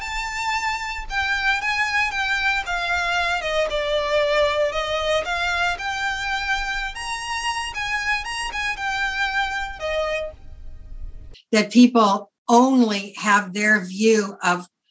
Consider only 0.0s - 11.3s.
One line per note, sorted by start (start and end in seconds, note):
0.00 1.04 A5
1.09 1.61 G5
1.61 2.11 G#5
2.11 2.63 G5
2.66 3.41 F5
3.41 3.67 D#5
3.69 4.71 D5
4.71 5.24 D#5
5.25 5.77 F5
5.78 6.95 G5
6.95 7.73 A#5
7.74 8.24 G#5
8.24 8.50 A#5
8.52 8.76 G#5
8.76 9.79 G5
9.79 10.31 D#5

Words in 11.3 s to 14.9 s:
that people only have their view of